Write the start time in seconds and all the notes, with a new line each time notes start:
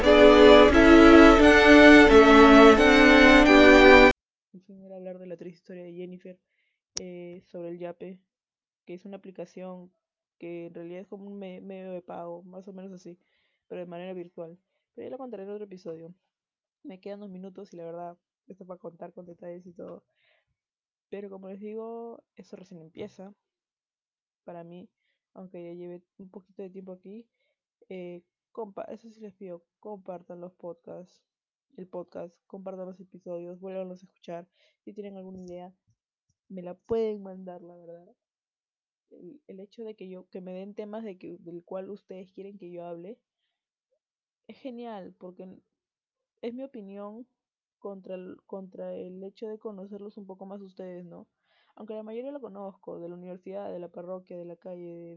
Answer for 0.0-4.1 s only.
0.00 B3 D4 G#4 D5
0.69 C#4 E4 A4 E5
1.38 D4 F#5
2.08 A3 C#4 E5
2.77 C4 D4 F#5
3.45 B3 G4 G5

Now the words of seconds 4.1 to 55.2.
El fin era hablar de la triste historia de Jennifer eh, sobre el Yape, que es una aplicación que en realidad es como un me- medio de pago, más o menos así, pero de manera virtual. Pero ya lo contaré en otro episodio. Me quedan dos minutos y la verdad, esto para contar con detalles y todo. Pero como les digo, eso recién empieza para mí, aunque ya lleve un poquito de tiempo aquí. Eh, compa eso sí les pido, compartan los podcasts, el podcast, compartan los episodios, vuelvan a escuchar. Si tienen alguna idea, me la pueden mandar, la verdad. El, el hecho de que yo, que me den temas de que, del cual ustedes quieren que yo hable, es genial, porque es mi opinión contra el, contra el hecho de conocerlos un poco más ustedes, ¿no? Aunque la mayoría lo conozco, de la universidad, de la parroquia, de la calle, de